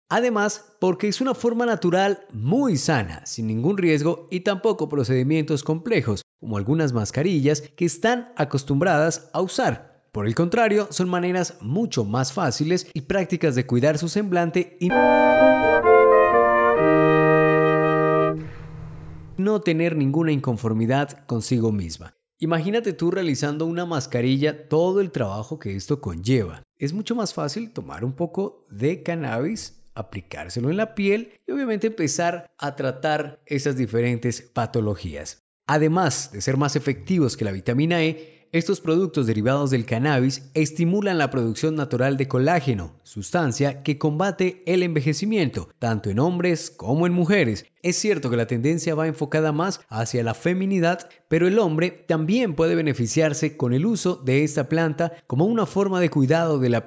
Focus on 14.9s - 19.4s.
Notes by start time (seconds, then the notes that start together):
14.90 B3 D4 D#5 G5
15.36 C4 D#4
15.62 A#3
15.70 D5
15.82 A3 F4 C5 F5
16.10 D#5
16.30 A#3 A#4 D5
16.75 D#3 G4 D#5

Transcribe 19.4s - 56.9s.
no tener ninguna inconformidad consigo misma. Imagínate tú realizando una mascarilla todo el trabajo que esto conlleva. Es mucho más fácil tomar un poco de cannabis aplicárselo en la piel y obviamente empezar a tratar esas diferentes patologías. Además de ser más efectivos que la vitamina E, estos productos derivados del cannabis estimulan la producción natural de colágeno, sustancia que combate el envejecimiento, tanto en hombres como en mujeres. Es cierto que la tendencia va enfocada más hacia la feminidad, pero el hombre también puede beneficiarse con el uso de esta planta como una forma de cuidado de la